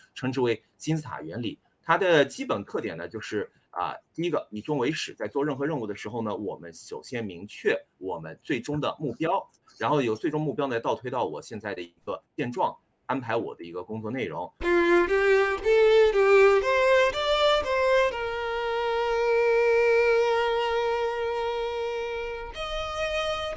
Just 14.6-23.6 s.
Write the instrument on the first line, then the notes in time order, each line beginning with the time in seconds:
violin
14.63 F4
15.08 G4
15.64 A4
16.12 G4
16.62 C5
17.13 D5
17.64 C5
18.11 A#4
22.54 D#5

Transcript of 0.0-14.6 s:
称之为金字塔原理。它的基本特点呢，就是啊，第一个以终为始，在做任何任务的时候呢，我们首先明确我们最终的目标，然后由最终目标呢倒推到我现在的一个现状，安排我的一个工作内容。